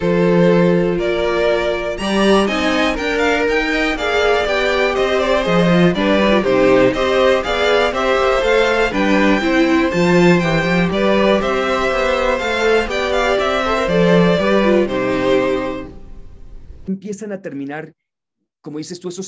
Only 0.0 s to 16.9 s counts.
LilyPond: <<
  \new Staff \with { instrumentName = "violin" } { \time 4/4 \tempo 4 = 121 c''2 d''2 | ais''4 gis''4 g''8 f''8 g''4 | f''4 g''4 dis''8 d''8 dis''4 | d''4 c''4 dis''4 f''4 |
e''4 f''4 g''2 | a''4 g''4 d''4 e''4~ | e''4 f''4 g''8 f''8 e''4 | d''2 c''2 | }
  \new Staff \with { instrumentName = "violin" } { \time 4/4 a'2 ais'2 | d''4 dis''4 ais'4. dis''8 | d''2 c''2 | b'4 g'4 c''4 d''4 |
c''2 b'4 c''4~ | c''2 b'4 c''4~ | c''2 d''4. c''8~ | c''4 b'4 g'2 | }
  \new Staff \with { instrumentName = "viola" } { \time 4/4 f'1 | g'4 dis'4 ais'2 | gis'4 g'2 gis'8 f'8 | d'8 dis'16 f'16 dis'4 g'4 gis'4 |
g'4 a'4 d'4 e'4 | f'4 g'2.~ | g'4 a'4 g'4. a'16 ais'16 | a'4 g'8 f'8 dis'2 | }
  \new Staff \with { instrumentName = "cello" } { \time 4/4 f2 ais2 | g4 c'4 d'4 dis'4 | ais4 b4 c'4 f4 | g4 c4 c'4 b4 |
c'8 ais8 a4 g4 c'4 | f4 e8 f8 g4 c'4 | b4 a4 b4 c'4 | f4 g4 c2 | }
>>